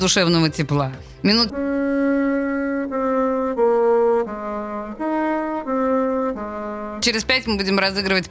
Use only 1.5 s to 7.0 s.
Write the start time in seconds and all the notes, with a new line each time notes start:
1.50 C#4
2.89 C4
3.56 A#3
4.25 G#3
4.99 D#4
5.65 C4
6.34 G#3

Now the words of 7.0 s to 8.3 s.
через пять мы будем разыгрывать